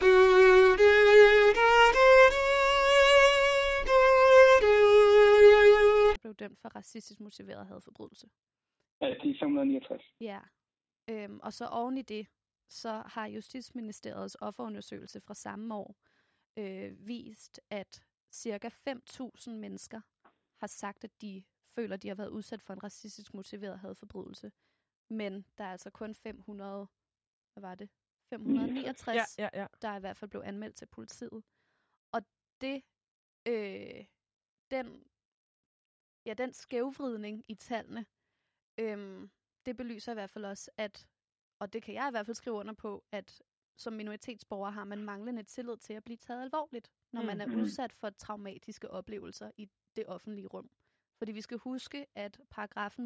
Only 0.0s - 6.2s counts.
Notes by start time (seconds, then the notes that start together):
0.01 F#4
0.77 G#4
1.54 A#4
1.93 C5
2.30 C#5
3.86 C5
4.60 G#4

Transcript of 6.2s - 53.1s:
blev dømt for racistisk motiveret hadforbrydelse. Ja, de 569. Ja. Øhm, og så oven i det, så har Justitsministeriets offerundersøgelse fra samme år øh, vist, at cirka 5.000 mennesker har sagt, at de føler, at de har været udsat for en racistisk motiveret hadforbrydelse. Men der er altså kun 500, hvad var det? 569, Ja, ja, ja. der i hvert fald blev anmeldt til politiet. Og det, øh, den, ja, den skævvridning i tallene, øh, det belyser i hvert fald også, at, og det kan jeg i hvert fald skrive under på, at som minoritetsborger har man manglende tillid til at blive taget alvorligt, når man er Mhm. udsat for traumatiske oplevelser i det offentlige rum. Fordi vi skal huske, at paragrafen